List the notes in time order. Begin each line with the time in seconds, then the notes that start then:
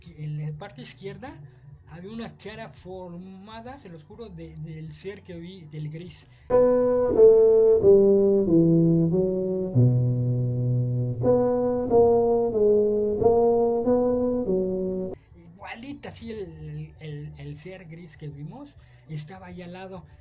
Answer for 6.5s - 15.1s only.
6.50 B3
7.15 A3
7.82 G3
8.46 E3
9.11 F#3
9.74 B2
11.23 B3
11.90 A#3
12.52 G#3
13.19 A#3
13.84 B3
14.46 F#3